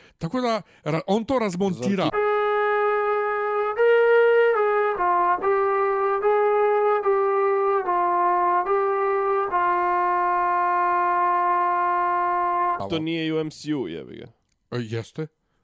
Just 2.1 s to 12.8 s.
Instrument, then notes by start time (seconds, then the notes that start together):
trombone
2.12 G#4
3.76 A#4
4.55 G#4
4.97 F4
5.42 G4
6.21 G#4
7.02 G4
7.85 F4
8.65 G4
9.50 F4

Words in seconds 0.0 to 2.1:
Tako da on to Zar razmontirava.